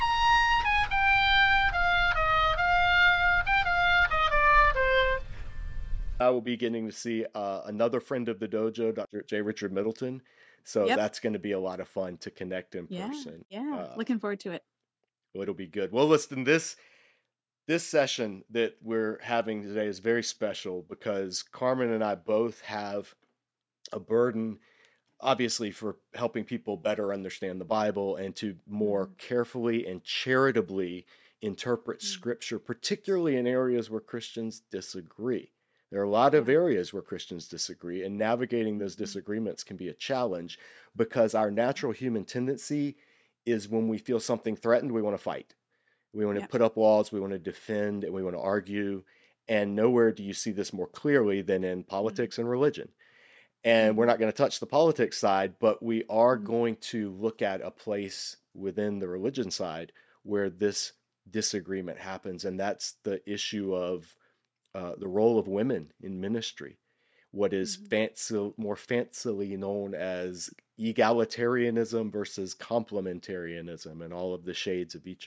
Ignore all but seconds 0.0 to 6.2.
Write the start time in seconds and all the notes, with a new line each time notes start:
0.00 A#5
0.64 G#5
0.90 G5
1.72 F5
2.14 D#5
2.56 F5
3.46 G5
3.65 F5
4.10 D#5
4.30 D5
4.74 C5